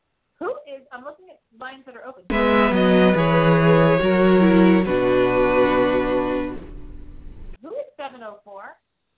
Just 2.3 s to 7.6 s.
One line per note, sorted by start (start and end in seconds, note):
2.30 2.71 G#3
2.30 3.15 B3
2.30 3.99 B4
2.30 2.73 E5
2.71 3.13 F#3
2.71 3.16 D#5
3.14 3.99 E3
3.14 3.99 G#4
3.14 4.85 C#5
3.99 4.85 F#3
3.99 4.40 F#4
3.99 4.85 A#4
4.40 4.82 E4
4.85 6.54 B2
4.85 6.56 D4
4.85 6.54 F#4
4.85 6.54 B4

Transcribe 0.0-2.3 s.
Who is, I'm looking at lines that are open.